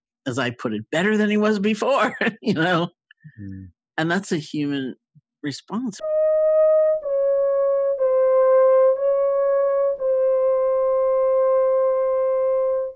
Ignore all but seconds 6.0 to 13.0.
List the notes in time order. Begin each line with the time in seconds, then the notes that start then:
6.00 D#5
7.02 C#5
7.98 C5
8.96 C#5
9.98 C5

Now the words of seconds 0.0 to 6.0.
as I put it, better than he was before, you know? Mm. And that's a human response.